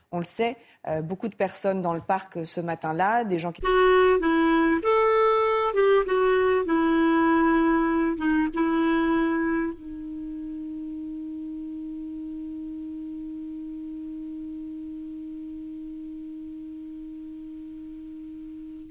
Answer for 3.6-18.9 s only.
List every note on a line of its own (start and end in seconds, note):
3.63 4.19 F#4
4.19 4.81 E4
4.82 5.74 A4
5.74 6.04 G4
6.05 6.65 F#4
6.65 8.17 E4
8.17 8.48 D#4
8.53 9.73 E4
9.73 18.91 D#4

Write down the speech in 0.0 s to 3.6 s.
on le sait, euh, beaucoup de personnes dans le parc ce matin-là, des gens qui